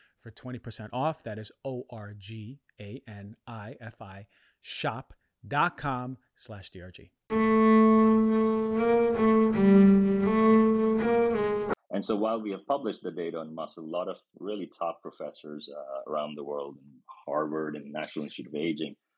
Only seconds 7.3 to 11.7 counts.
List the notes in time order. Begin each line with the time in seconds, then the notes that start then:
7.30 A3
8.78 A#3
9.17 A3
9.55 G3
10.26 A3
11.01 A#3
11.33 G#3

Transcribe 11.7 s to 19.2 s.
And so while we have published the data on muscle, a lot of really top professors uh, around the world, Harvard and National Institute of Aging,